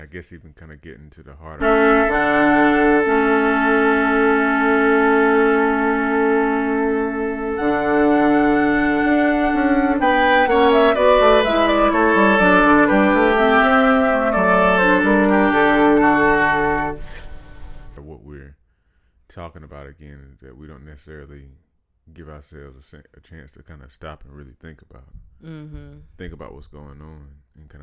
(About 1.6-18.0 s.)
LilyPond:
<<
  \new Staff \with { instrumentName = "flute" } { \time 4/4 \tempo 4 = 125 e''4 fis''2 e''4~ | e''1~ | e''1~ | e''8 fis''2.~ fis''8~ |
fis''4. g''4 fis''8 e''8 d''8~ | d''8 e''8 d''8 cis''4 d''4 b'8~ | b'8 e''2 d''4 c''8 | ais'4 a'2. | }
  \new Staff \with { instrumentName = "oboe" } { \time 4/4 a'1~ | a'1~ | a'1~ | a'1~ |
a'4. b'4 cis''4 b'8~ | b'4. a'2 g'8~ | g'2~ g'8 a'4.~ | a'8 g'4. fis'2 | }
  \new Staff \with { instrumentName = "clarinet" } { \time 4/4 cis'4 d'2 cis'4~ | cis'1~ | cis'1~ | cis'8 d'2.~ d'8~ |
d'2~ d'8 cis'4 fis'8~ | fis'8 e'2 d'4.~ | d'8 c'4. a4. d'8~ | d'1 | }
  \new Staff \with { instrumentName = "bassoon" } { \time 4/4 a4 d2 a4~ | a1~ | a1~ | a8 d2. d'8~ |
d'8 cis'4 b4 ais4 b8 | a8 gis4 a8 g8 fis8 d8 g8 | a4 c'4. fis4. | g4 d2. | }
>>